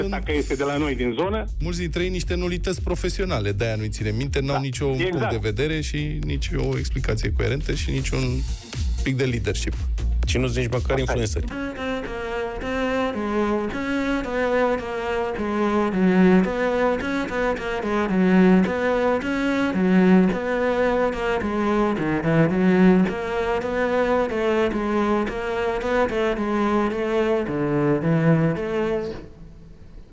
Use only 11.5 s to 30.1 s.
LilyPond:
\new Staff \with { instrumentName = "cello" } { \time 4/4 \tempo 4 = 109 cis'8 c'8 ais4 c'4 gis4 | cis'4 b4 ais4 gis4 | fis4 b4 cis'8 b8 ais8 gis8 | fis4 b4 cis'4 fis4 |
b4. ais8 gis4 dis8 e8 | fis4 ais4 b4~ b16 a8. | gis4 ais4 b8 a8 gis4 | a4 d4 e4 a4 | }